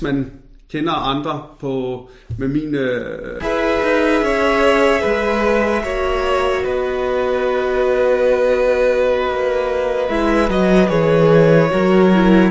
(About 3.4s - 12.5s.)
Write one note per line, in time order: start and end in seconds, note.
3.40 3.80 E4
3.40 5.81 G#4
3.40 4.24 B4
3.40 6.64 E5
3.82 4.21 D#4
4.21 5.02 C#4
4.21 5.01 C#5
5.01 5.84 G#3
5.01 5.82 B4
5.83 6.65 A#3
5.83 10.09 F#4
5.83 6.63 C#5
6.63 9.29 B3
6.63 11.70 B4
6.63 10.08 D#5
9.29 10.08 A#3
10.08 10.49 G#3
10.08 10.49 E4
10.08 10.49 E5
10.49 10.89 F#3
10.49 10.88 F#4
10.49 10.88 D#5
10.88 11.71 E3
10.88 11.69 G#4
10.88 12.51 C#5
11.70 12.51 F#3
11.70 12.10 F#4
11.70 12.51 A#4
12.14 12.51 E4